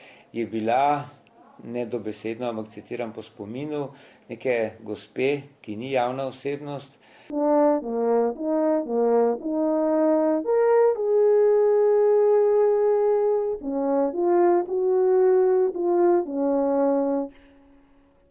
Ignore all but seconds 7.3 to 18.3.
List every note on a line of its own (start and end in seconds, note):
7.30 7.81 D4
7.81 8.34 A#3
8.35 8.85 D#4
8.85 9.38 A#3
9.40 10.44 D#4
10.44 10.95 A#4
10.95 13.58 G#4
13.61 14.13 C#4
14.13 14.65 F4
14.67 15.73 F#4
15.74 16.25 F4
16.25 17.30 C#4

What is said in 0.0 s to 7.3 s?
je bila nedobesedno, ampak citiram po spominu, neke gospe, ki ni javna osebnost,